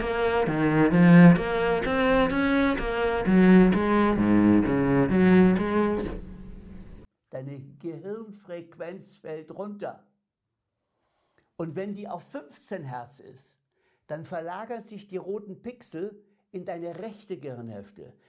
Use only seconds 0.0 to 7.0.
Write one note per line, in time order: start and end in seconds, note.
0.00 0.47 A#3
0.47 0.91 D#3
0.91 1.36 F3
1.36 1.82 A#3
1.85 2.30 C4
2.30 2.77 C#4
2.78 3.25 A#3
3.26 3.72 F#3
3.74 4.16 G#3
4.16 4.63 G#2
4.65 5.09 C#3
5.09 5.56 F#3
5.58 6.04 G#3